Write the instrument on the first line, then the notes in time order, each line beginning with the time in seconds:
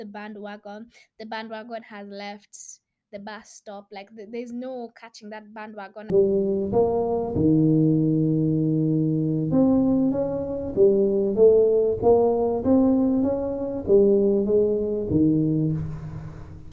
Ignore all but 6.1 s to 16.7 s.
tuba
6.10 G3
6.72 A#3
7.35 D#3
9.51 C4
10.11 C#4
10.75 G3
11.35 A3
12.02 A#3
12.64 C4
13.22 C#4
13.87 G3
14.45 G#3
15.10 D#3